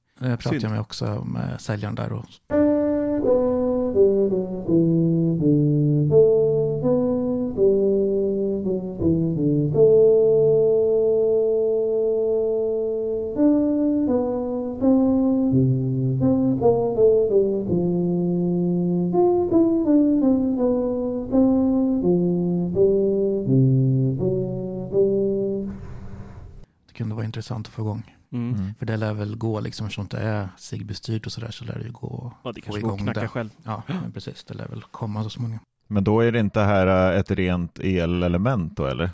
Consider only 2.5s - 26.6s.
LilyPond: \new Staff \with { instrumentName = "tuba" } { \time 4/4 \tempo 4 = 83 d'4 b4 g8 fis8 e4 | d4 a4 b4 g4~ | g8 fis8 e8 d8 a2~ | a2. d'4 |
b4 c'4 c4 c'8 ais8 | a8 g8 f2 f'8 e'8 | d'8 c'8 b4 c'4 f4 | g4 c4 fis4 g4 | }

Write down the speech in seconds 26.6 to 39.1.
det kunde vara intressant att få igång. Mm. Mm. För det lär väl gå, liksom, eftersom det är Zigbee-styrt och sådär så lär det ju gå. Ja, det Få att igång det. själv. Ja, men precis. Det lär väl komma så småningom. Men då är det inte här äh, ett rent elelement då eller?